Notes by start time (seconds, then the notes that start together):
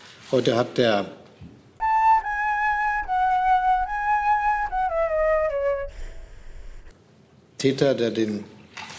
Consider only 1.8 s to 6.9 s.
1.80 A5
2.23 G#5
3.05 F#5
3.85 G#5
4.70 F#5
4.89 E5
5.08 D#5
5.49 C#5